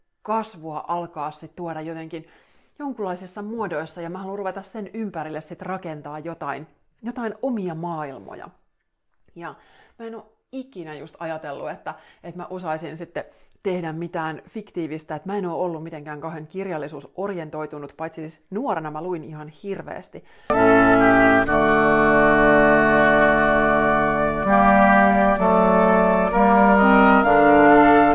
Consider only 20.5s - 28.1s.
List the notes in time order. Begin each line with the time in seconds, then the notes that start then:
20.50 A2 C#4 A4 E5
20.99 G4
21.46 D3 A3 F#4 D5
24.44 G3 A#3 G4
25.38 F#3 A3 A4
26.30 G3 A#3 A#4
26.77 C4 D#5
27.23 D3 D4 F5
27.69 A4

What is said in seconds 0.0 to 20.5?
kasvua alkaa sitten tuoda jotenkin jonkunlaisissa muodoissa ja mä haluan ruveta sen ympärille sitten rakentaa jotain, jotain omia maailmoja. Ja mä en ole ikinä just ajatellut, että, että mä osaisin sitten tehdä mitään fiktiivistä, että mä en ole ollut mitenkään kauhean kirjallisuusorientoitunut, paitsi siis nuorena mä luin ihan hirveästi.